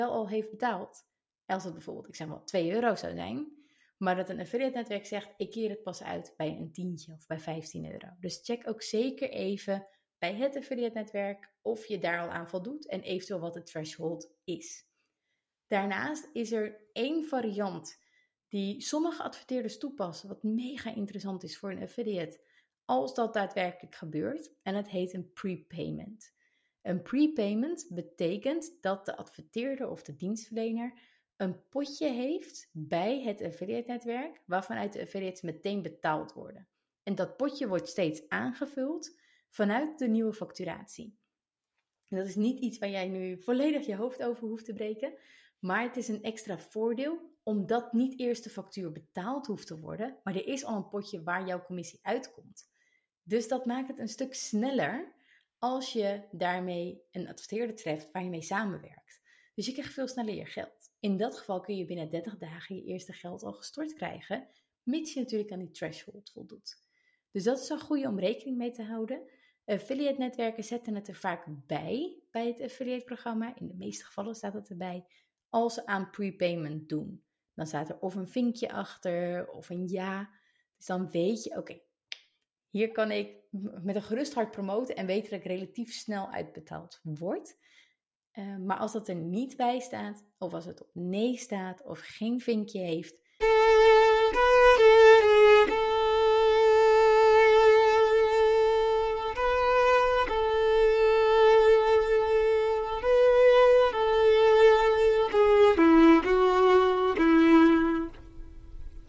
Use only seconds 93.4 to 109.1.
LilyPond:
\new Staff \with { instrumentName = "violin" } { \time 4/4 \tempo 4 = 131 a'2 b'4 a'4 | gis'4 a'2.~ | a'1~ | a'4 b'2 a'4~ |
a'1~ | a'4 b'2 a'4~ | a'2 gis'4 e'4 | fis'2 e'2 | }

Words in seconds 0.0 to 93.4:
wel al heeft betaald. Als het bijvoorbeeld, ik zeg maar, 2 euro zou zijn. Maar dat een affiliate netwerk zegt, ik keer het pas uit bij een tientje of bij 15 euro. Dus check ook zeker even bij het affiliate netwerk of je daar al aan voldoet en eventueel wat het threshold is. Daarnaast is er één variant die sommige adverteerders toepassen, wat mega interessant is voor een affiliate, als dat daadwerkelijk gebeurt. En het heet een prepayment. Een prepayment betekent dat de adverteerder of de dienstverlener een potje heeft bij het affiliate netwerk, waarvanuit de affiliates meteen betaald worden. En dat potje wordt steeds aangevuld vanuit de nieuwe facturatie. dat is niet iets waar jij nu volledig je hoofd over hoeft te breken, maar het is een extra voordeel omdat niet eerst de factuur betaald hoeft te worden, maar er is al een potje waar jouw commissie uitkomt. Dus dat maakt het een stuk sneller als je daarmee een adverteerder treft waar je mee samenwerkt. Dus je krijgt veel sneller je geld. In dat geval kun je binnen 30 dagen je eerste geld al gestort krijgen, mits je natuurlijk aan die threshold voldoet. Dus dat is een goede om rekening mee te houden. Affiliate netwerken zetten het er vaak bij bij het affiliate programma. In de meeste gevallen staat het erbij als ze aan prepayment doen. Dan staat er of een vinkje achter of een ja. Dus dan weet je, oké, hier kan ik met een gerust hart promoten en weten dat ik relatief snel uitbetaald word. Uh, maar als dat er niet bij staat, of als het op nee staat, of geen vinkje heeft,